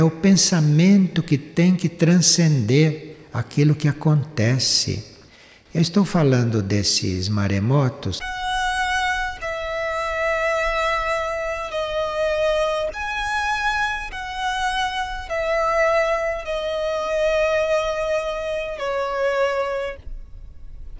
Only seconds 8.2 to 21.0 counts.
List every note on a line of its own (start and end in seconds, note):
8.20 9.38 F#5
9.41 11.71 E5
11.71 12.88 D#5
12.93 14.10 G#5
14.11 15.29 F#5
15.29 16.45 E5
16.45 18.78 D#5
18.78 19.96 C#5